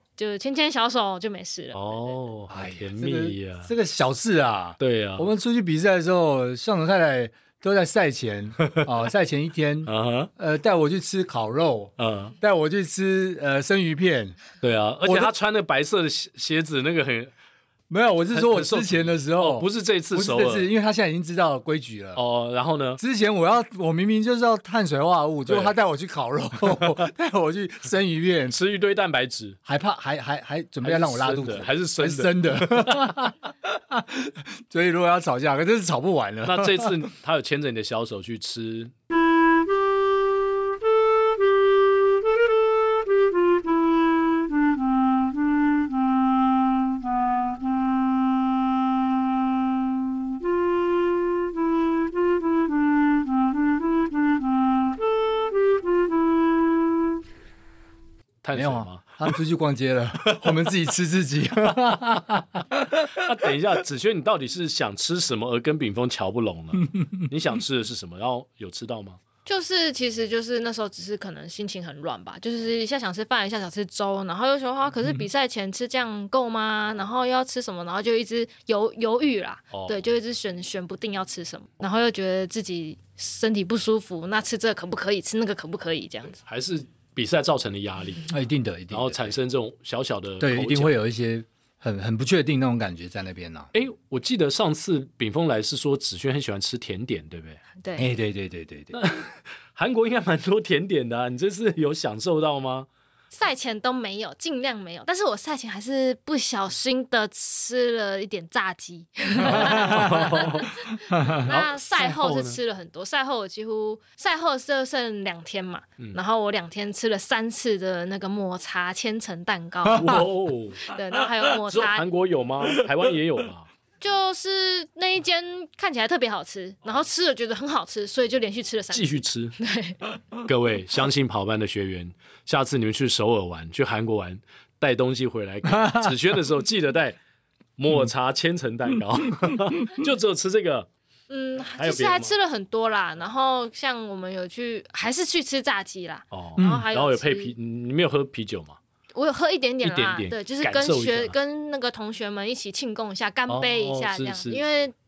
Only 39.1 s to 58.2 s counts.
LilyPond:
\new Staff \with { instrumentName = "clarinet" } { \time 4/4 \tempo 4 = 106 e'4 g'2 a'4 | g'4. a'16 ais'16 a'4 g'8 f'8 | e'4. d'8 c'4 d'4 | c'2 b4 c'4~ |
c'1 | f'2 e'4 f'8 e'8 | d'4 c'8 d'8 e'8 d'8 c'4 | a'4 g'8 f'8 e'2 | }